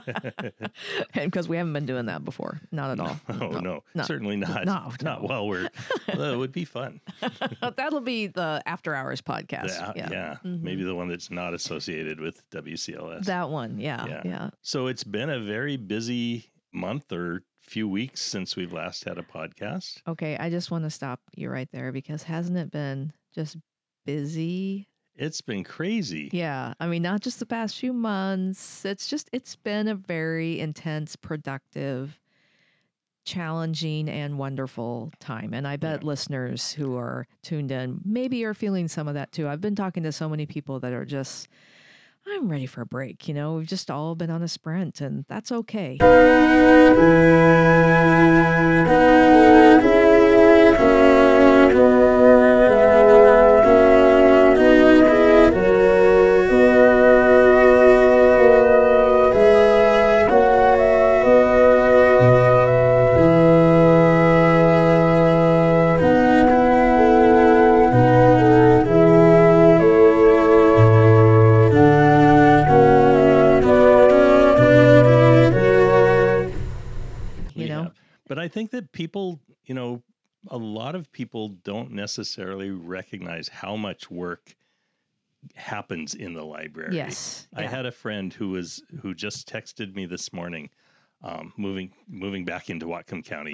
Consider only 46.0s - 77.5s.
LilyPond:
<<
  \new Staff \with { instrumentName = "flute" } { \time 4/4 \tempo 4 = 63 fis''4 gis''2 fis''4 | e''2 dis''4 e''4~ | e''4 dis''4 cis''4 dis''4~ | dis''2 e''4 fis''8 e''8 |
dis''4. e''2~ e''8~ | e''4 fis''2. | e''4 cis''2 fis''4~ | fis''8 e''8 d''2 cis''4 | }
  \new Staff \with { instrumentName = "horn" } { \time 4/4 b'2.~ b'8 a'8 | gis'4 fis'2 gis'4 | fis'4. gis'8 ais'4 b'4~ | b'2. cis''4 |
b'1~ | b'2 a'4 b'8 a'8 | gis'4 a'2. | fis'2 b'4 ais'4 | }
  \new Staff \with { instrumentName = "cello" } { \time 4/4 dis'4 e'2 dis'4 | e'4 cis'4 b2 | cis'4 dis'8 e'8 fis'2~ | fis'2 gis'4 fis'4~ |
fis'2 gis'2~ | gis'4 dis'8 e'4. dis'4 | e'2. d'4 | cis'4 b8 cis'8 d'8 e'8 fis'4 | }
  \new Staff \with { instrumentName = "tuba" } { \time 4/4 b4 e2 b4 | cis'4 ais4 b4 gis4 | ais4 b4 fis4 b4~ | b4 ais4 gis4 ais4 |
b4 b,4 e2~ | e4 b2 b,4 | e4 a4 a,4 d4 | ais4 b4 b,4 fis4 | }
>>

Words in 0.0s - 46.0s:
Because we haven't been doing that before. Not at all. Oh no, no. certainly not. No, not while we're. Well, it would be fun. That'll be the after hours podcast. Yeah, yeah. Mm-hmm. Maybe the one that's not associated with WCLS. That one. Yeah. Yeah. Yeah. so it's been a very busy month or few weeks since we've last had a podcast. Okay. I just want to stop you right there because hasn't it been just busy? It's been crazy. Yeah. I mean, not just the past few months. It's just, it's been a very intense, productive, challenging, and wonderful time. And I bet Yeah. listeners who are tuned in maybe are feeling some of that too. I've been talking to so many people that are just, I'm ready for a break. You know, we've just all been on a sprint and that's okay.